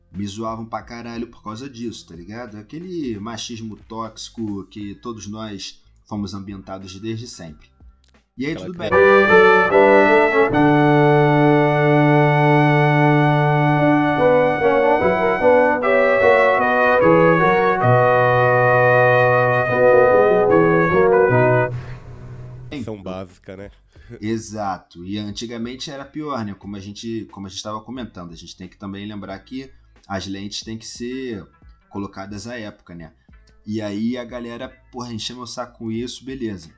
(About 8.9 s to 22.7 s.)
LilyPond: <<
  \new Staff \with { instrumentName = "trumpet" } { \time 4/4 \tempo 4 = 150 d''2 e''2 | fis''1~ | fis''1~ | fis''1~ |
fis''4~ fis''16 e''2 dis''8.~ | dis''16 cis''2 dis''4.~ dis''16~ | dis''1~ | dis''4 cis''4. b'4. | }
  \new Staff \with { instrumentName = "horn" } { \time 4/4 b'4 a'4 b'4 a'4~ | a'1~ | a'1~ | a'4~ a'16 b'4 cis''4 b'8 ais'16~ |
ais'16 b'4 cis''2 b'8.~ | b'4~ b'16 ais'4 b'4.~ b'16~ | b'2. fis'4 | gis'2 fis'2 | }
  \new Staff \with { instrumentName = "trombone" } { \time 4/4 g'4 a'4 d'4. cis'8 | d'1~ | d'1~ | d'2~ d'16 cis'8 d'8 e'8.~ |
e'16 d'4 g'4 fis'4.~ fis'16~ | fis'16 gis'4 fis'2~ fis'8.~ | fis'2. b4~ | b2 ais4 dis'4 | }
  \new Staff \with { instrumentName = "tuba" } { \time 4/4 g4 fis4 g4 a4 | d1~ | d1~ | d16 d'4 b4 ais4 fis8.~ |
fis16 b2 ais4 b8.~ | b16 e4 fis4 b,4.~ b,16~ | b,2. b8 ais8 | gis8 fis8 e4 fis4 b,4 | }
>>